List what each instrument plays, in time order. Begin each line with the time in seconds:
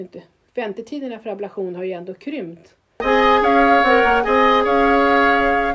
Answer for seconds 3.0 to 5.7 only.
3.00 bassoon C4, clarinet G#4, oboe D#5, flute G#5
3.41 bassoon C#4, oboe C#5, flute F5
3.83 bassoon C4, clarinet A#4, flute F#5
4.04 bassoon A#3
4.23 bassoon C4, clarinet G#4, oboe D#5, flute G#5
4.64 bassoon C#4, oboe C#5, flute F5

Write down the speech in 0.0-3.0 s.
inte, väntetiderna för ablation har ju ändå krympt.